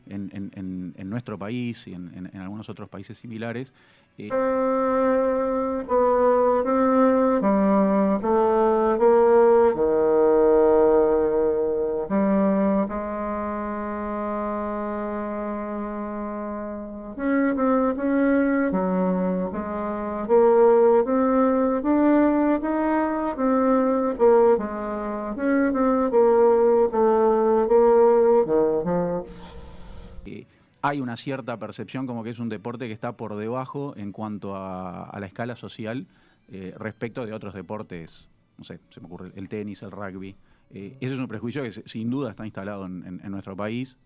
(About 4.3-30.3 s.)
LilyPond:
\new Staff \with { instrumentName = "bassoon" } { \time 4/4 \tempo 4 = 77 c'2 b4 c'4 | g4 a4 ais4 dis4~ | dis2 g4 gis4~ | gis1~ |
gis8 cis'8 c'8 cis'4 fis4 gis8~ | gis8 ais4 c'4 d'4 dis'8~ | dis'8 c'4 ais8 gis4 cis'8 c'8 | ais4 a4 ais4 dis8 f8 | }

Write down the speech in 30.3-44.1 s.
hay una cierta percepción como que es un deporte que está por debajo en cuanto a, la escala social eh, respecto de otros deportes, no sé, se me ocurre el tenis, el rugby. Eh, ese es un prejuicio que sin duda está instalado en, nuestro país,